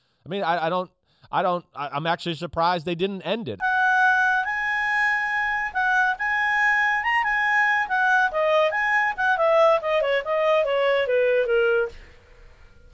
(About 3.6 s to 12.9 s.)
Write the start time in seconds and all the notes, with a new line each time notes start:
3.60 F#5
4.44 G#5
5.73 F#5
6.18 G#5
7.03 A#5
7.23 G#5
7.88 F#5
8.31 D#5
8.70 G#5
9.17 F#5
9.37 E5
9.81 D#5
10.01 C#5
10.24 D#5
10.64 C#5
11.06 B4
11.46 A#4